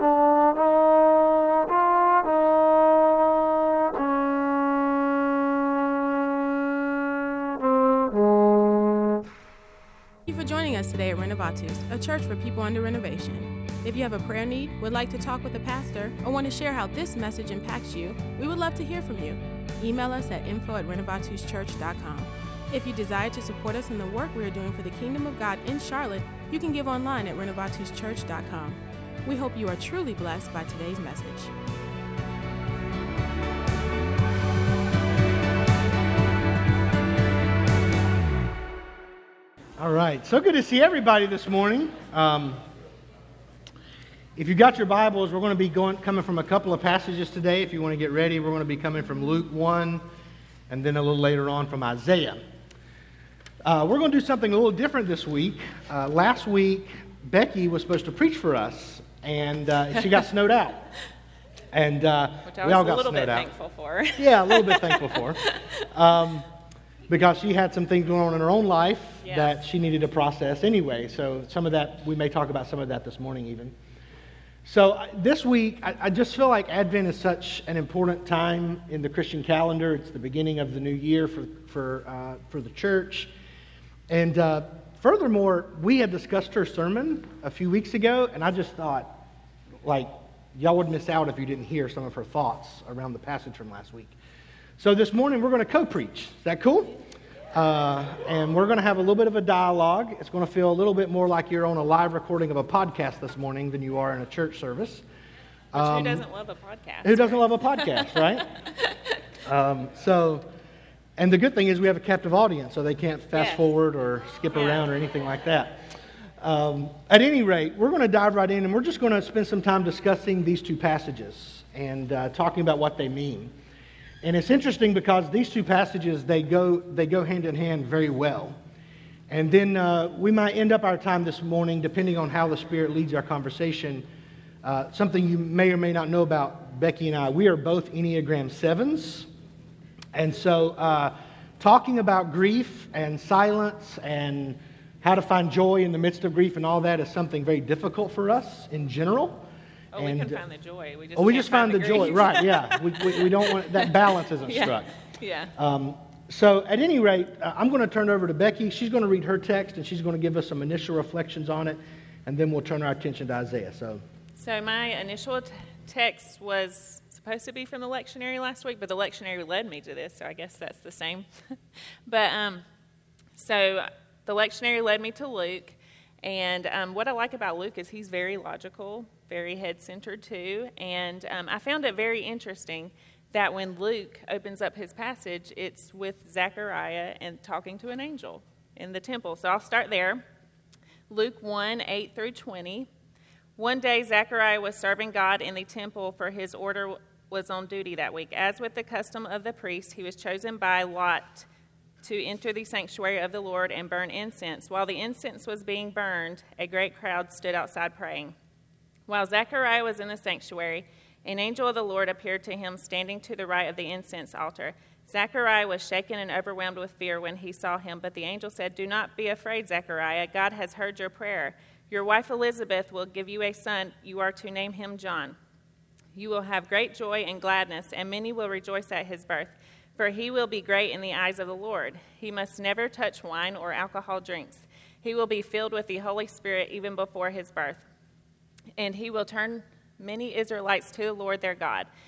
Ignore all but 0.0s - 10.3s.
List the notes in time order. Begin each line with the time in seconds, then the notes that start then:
0.00 D4
0.55 D#4
1.68 F4
2.24 D#4
3.97 C#4
7.59 C4
8.11 G#3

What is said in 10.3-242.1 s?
Thank you for joining us today at Renovatus, a church for people under renovation. If you have a prayer need, would like to talk with a pastor, or want to share how this message impacts you, we would love to hear from you. Email us at info at renovatuschurch.com. If you desire to support us in the work we are doing for the Kingdom of God in Charlotte, you can give online at renovatuschurch.com. We hope you are truly blessed by today's message. All right, so good to see everybody this morning. Um, if you've got your Bibles, we're going to be going, coming from a couple of passages today. If you want to get ready, we're going to be coming from Luke 1 and then a little later on from Isaiah. Uh, we're going to do something a little different this week. Uh, last week, Becky was supposed to preach for us, and uh, she got snowed out. And uh, Which I we all was a little bit thankful for. Yeah, a little bit thankful for. Um, because she had some things going on in her own life Yes. that she needed to process anyway. So some of that, we may talk about some of that this morning even. So uh, this week, I, I just feel like Advent is such an important time in the Christian calendar. It's the beginning of the new year for, for, uh, for the church. And uh, furthermore, we had discussed her sermon a few weeks ago, and I just thought, like, y'all would miss out if you didn't hear some of her thoughts around the passage from last week. So this morning, we're going to co preach. Is that cool? Uh, and we're going to have a little bit of a dialogue. It's going to feel a little bit more like you're on a live recording of a podcast this morning than you are in a church service. Um, who doesn't love a podcast? Who doesn't love a podcast, right? um, so, and the good thing is we have a captive audience, so they can't fast Yes. forward or skip Yeah. around or anything like that. Um, at any rate, we're going to dive right in and we're just going to spend some time discussing these two passages and uh, talking about what they mean. And it's interesting because these two passages they go they go hand in hand very well. And then uh, we might end up our time this morning, depending on how the Spirit leads our conversation. Uh, something you may or may not know about Becky and I, we are both Enneagram 7s. And so, uh, talking about grief and silence and how to find joy in the midst of grief and all that is something very difficult for us in general. Oh, we and, can find the joy. We just oh, we just find the joy, right? Yeah, we, we, we don't want that balance isn't yeah. struck. Yeah. Um, so, at any rate, uh, I'm going to turn it over to Becky. She's going to read her text and she's going to give us some initial reflections on it, and then we'll turn our attention to Isaiah. So, So my initial t- text was supposed to be from the lectionary last week, but the lectionary led me to this, so I guess that's the same. but um, so the lectionary led me to Luke, and um, what I like about Luke is he's very logical, very head centered too, and um, I found it very interesting that when Luke opens up his passage, it's with Zechariah and talking to an angel in the temple. So I'll start there. Luke 1 8 through 20. One day, Zechariah was serving God in the temple, for his order was on duty that week. As with the custom of the priest, he was chosen by Lot to enter the sanctuary of the Lord and burn incense. While the incense was being burned, a great crowd stood outside praying. While Zechariah was in the sanctuary, an angel of the Lord appeared to him standing to the right of the incense altar. Zechariah was shaken and overwhelmed with fear when he saw him, but the angel said, Do not be afraid, Zechariah. God has heard your prayer. Your wife Elizabeth will give you a son. You are to name him John. You will have great joy and gladness, and many will rejoice at his birth, for he will be great in the eyes of the Lord. He must never touch wine or alcohol drinks. He will be filled with the Holy Spirit even before his birth and he will turn many Israelites to the Lord their God.